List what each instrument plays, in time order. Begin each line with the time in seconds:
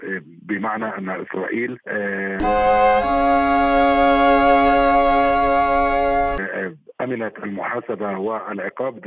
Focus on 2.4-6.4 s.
2.40 bassoon G#3, cello G#4, viola C5, flute F#5
3.00 bassoon C#4, viola C#5, flute F5